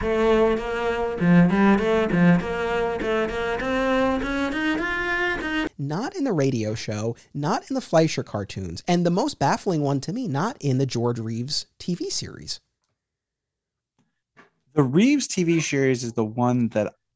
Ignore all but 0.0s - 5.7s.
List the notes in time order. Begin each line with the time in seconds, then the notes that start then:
0.01 A3
0.57 A#3
1.20 F3
1.50 G3
1.78 A3
2.12 F3
2.40 A#3
3.01 A3
3.29 A#3
3.60 C4
4.22 C#4
4.52 D#4
4.78 F4
5.41 D#4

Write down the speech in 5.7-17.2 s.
not in the radio show, not in the Fleischer cartoons, and the most baffling one to me, not in the George Reeves TV series. The Reeves TV series is the one that